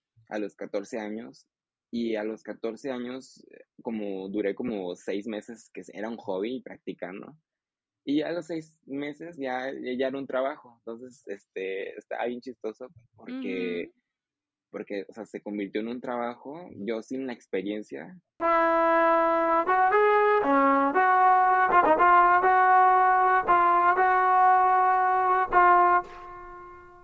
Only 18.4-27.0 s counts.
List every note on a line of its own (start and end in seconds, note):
18.40 19.67 E4
19.67 19.91 F#4
19.91 20.42 G#4
20.43 20.94 C#4
20.94 21.70 F#4
21.71 21.83 F4
21.84 21.97 D#4
21.98 22.42 F4
22.42 23.44 F#4
23.47 23.96 F4
23.96 25.49 F#4
25.52 26.03 F4